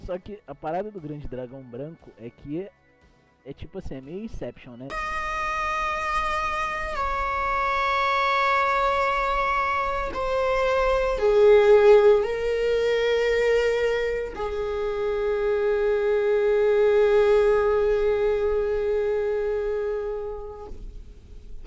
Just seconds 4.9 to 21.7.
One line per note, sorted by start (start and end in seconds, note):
4.90 6.95 D#5
6.95 10.11 C#5
10.13 11.18 C5
11.18 12.23 G#4
12.23 14.34 A#4
14.35 20.67 G#4